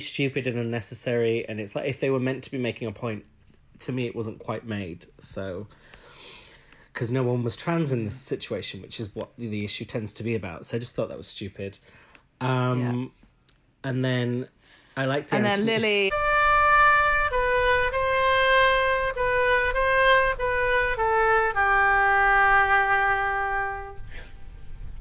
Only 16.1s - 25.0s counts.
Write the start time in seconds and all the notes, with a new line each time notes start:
16.10 D5
17.31 B4
17.92 C5
19.16 B4
19.74 C5
20.38 B4
20.97 A4
21.54 G4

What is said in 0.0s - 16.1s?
stupid and unnecessary, and it's like if they were meant to be making a point, to me it wasn't quite made. So, because no one was trans in this situation, which is what the, the issue tends to be about. So I just thought that was stupid. Um, and then I liked the And then Lily